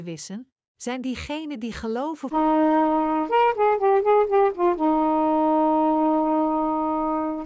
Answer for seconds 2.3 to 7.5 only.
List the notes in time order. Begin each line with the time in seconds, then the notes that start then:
2.31 D#4
3.29 A#4
3.55 G#4
3.77 G4
4.01 G#4
4.26 G4
4.54 F4
4.75 D#4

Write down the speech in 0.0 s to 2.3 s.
wissen, zijn diegenen die geloven